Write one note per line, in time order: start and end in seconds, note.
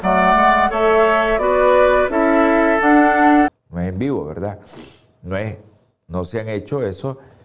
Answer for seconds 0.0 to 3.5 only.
0.00 0.35 F#3
0.00 0.69 A3
0.00 0.70 D5
0.00 0.71 F#5
0.35 0.69 G#3
0.69 1.37 A3
0.69 1.38 A4
0.69 1.39 C#5
0.69 1.38 E5
1.37 2.07 B3
1.37 2.08 F#4
1.37 2.11 B4
1.37 2.08 D5
2.09 2.78 C#4
2.09 2.78 E4
2.09 3.48 A4
2.09 2.80 E5
2.78 3.48 D4
2.78 3.48 F#5